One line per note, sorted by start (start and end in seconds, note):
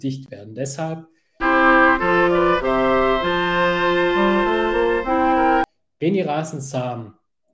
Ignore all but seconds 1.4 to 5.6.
1.40 2.01 C4
1.40 1.98 E4
1.40 1.99 G4
1.40 2.29 C5
1.98 2.59 F3
1.98 2.59 F4
1.98 2.29 A4
2.29 2.63 B4
2.29 2.59 D5
2.59 3.20 C3
2.59 3.20 G4
2.59 5.36 C5
2.59 3.22 E5
3.21 4.13 F3
3.21 5.02 F4
3.21 5.04 A5
4.14 4.44 G3
4.44 4.72 A3
4.72 5.02 A#3
5.03 5.63 C4
5.03 5.64 E4
5.03 5.64 G5
5.36 5.64 A#4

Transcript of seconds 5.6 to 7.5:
wenn ihr Rasensamen